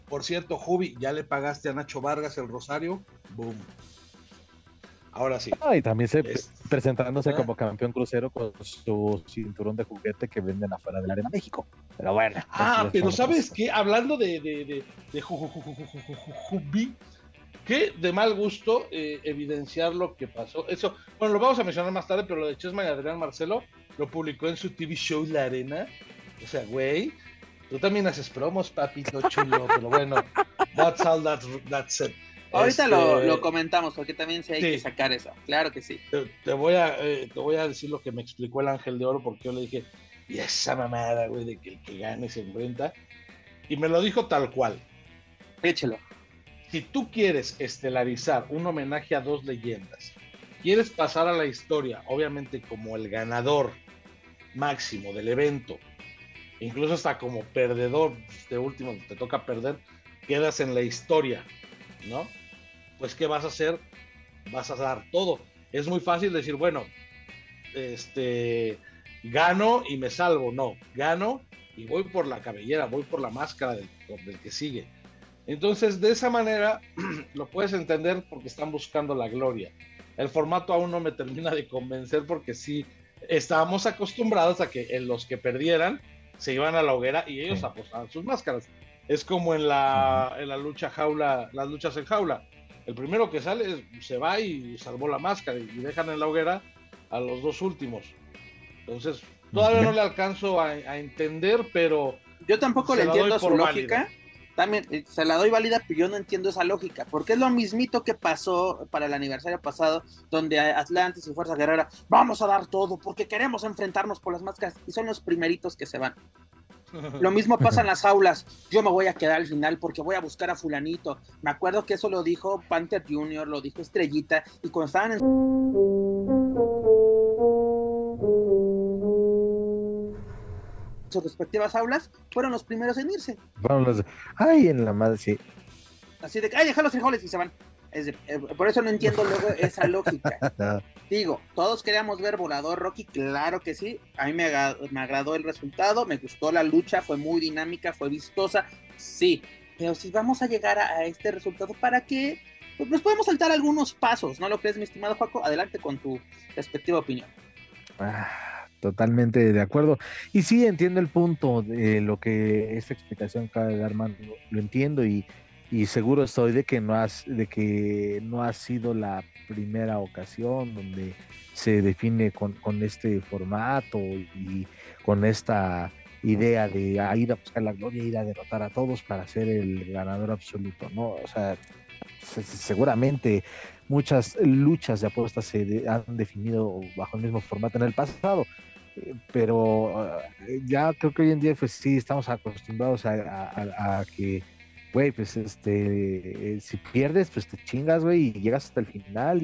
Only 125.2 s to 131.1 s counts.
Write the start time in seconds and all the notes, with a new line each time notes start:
125.20 C4
125.73 G3
126.27 C4
126.55 A#3
126.83 A3
127.37 A#3
128.21 G#3
128.46 G3
129.00 G#3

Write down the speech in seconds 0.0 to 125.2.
Por cierto, Jubi, ¿ya le pagaste a Nacho Vargas el Rosario? Boom. Ahora sí. y también se presentándose ah. como campeón crucero con su cinturón de juguete que venden afuera de la Arena México. Pero bueno. Ah, pero ¿sabes qué? Hablando de, de, de, de Jubi, que de mal gusto eh, evidenciar lo que pasó. Eso, bueno, lo vamos a mencionar más tarde, pero lo de Chesma y Adrián Marcelo lo publicó en su TV show La Arena. O sea, güey, tú también haces promos, papito chulo, pero bueno, that's all that's, it. Ahorita lo, este, comentamos porque también sí hay que sacar eso, claro que sí. Te, voy a, eh, te voy a decir lo que me explicó el Ángel de Oro porque yo le dije, y esa mamada, güey, de que el que gane se enfrenta. Y me lo dijo tal cual. Échelo si tú quieres estelarizar un homenaje a dos leyendas, quieres pasar a la historia, obviamente como el ganador máximo del evento, incluso hasta como perdedor, de último te toca perder, quedas en la historia, ¿no? Pues ¿qué vas a hacer? Vas a dar todo. Es muy fácil decir, bueno, este, gano y me salvo. No, gano y voy por la cabellera, voy por la máscara del, del que sigue entonces, de esa manera lo puedes entender porque están buscando la gloria. El formato aún no me termina de convencer porque sí estábamos acostumbrados a que en los que perdieran se iban a la hoguera y ellos apostaban sus máscaras. Es como en la, en la lucha jaula, las luchas en jaula. El primero que sale se va y salvó la máscara y dejan en la hoguera a los dos últimos. Entonces, todavía no le alcanzo a, entender, pero. Yo tampoco le entiendo su lógica también eh, se la doy válida, pero yo no entiendo esa lógica, porque es lo mismito que pasó para el aniversario pasado, donde Atlantis y Fuerza Guerrera, vamos a dar todo, porque queremos enfrentarnos por las máscaras, y son los primeritos que se van. Lo mismo pasa en las aulas. Yo me voy a quedar al final porque voy a buscar a fulanito. Me acuerdo que eso lo dijo Panther Jr., lo dijo Estrellita, y cuando estaban en